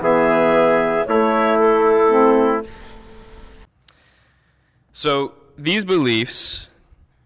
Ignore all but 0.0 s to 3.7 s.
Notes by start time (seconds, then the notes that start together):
0.00 E3 B3 G#4 E5
1.06 A3 E4 C#5
1.58 A4
2.09 C4